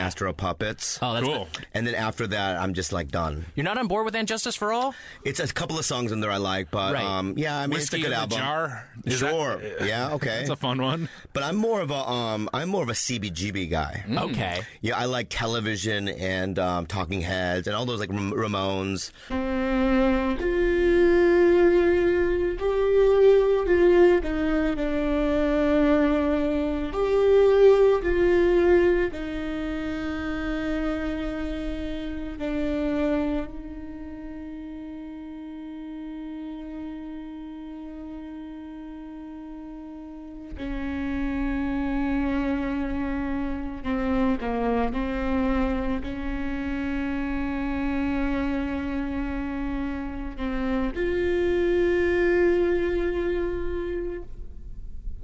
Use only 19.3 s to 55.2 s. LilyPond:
\new Staff \with { instrumentName = "viola" } { \time 4/4 \tempo 4 = 55 c'4 f'2 g'4 | f'8 dis'8 d'2 g'4 | f'4 dis'2. | d'4 dis'2.~ |
dis'2.~ dis'8 cis'8~ | cis'2~ cis'8 c'8 ais8 c'8~ | c'8 cis'2.~ cis'8~ | cis'8 c'8 f'2. | }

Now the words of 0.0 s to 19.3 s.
Master of Puppets. Oh, that's Cool. And then after that, I'm just like done. You're not on board with "And Justice for All"? It's a couple of songs in there I like, but Right. um, yeah, I mean Whiskey it's a good in a album. Jar? Is Sure. that- yeah. Okay. That's a fun one. But I'm more of a um, I'm more of a CBGB guy. Mm. Okay. Yeah, I like television and um, Talking Heads and all those like Ram- Ramones.